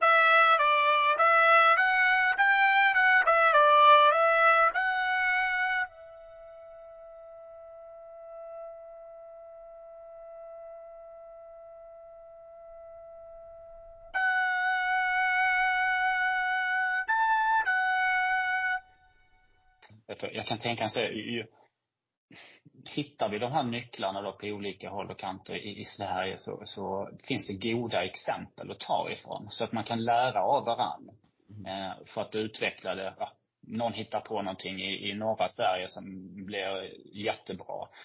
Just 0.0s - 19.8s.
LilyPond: \new Staff \with { instrumentName = "trumpet" } { \time 4/4 \tempo 4 = 102 e''4 d''4 e''4 fis''4 | g''4 fis''8 e''8 d''4 e''4 | fis''2 e''2~ | e''1~ |
e''1~ | e''1 | fis''1~ | fis''4 a''4 fis''2 | }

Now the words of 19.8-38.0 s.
Jag kan tänka mig hittar vi de här nycklarna då på olika håll och kanter i, i Sverige så, så finns det goda exempel att ta ifrån. Så att man kan lära av varandra. Mm. Eh, för att utveckla det. Ja, någon hittar på någonting i, i norra Sverige som blir jättebra.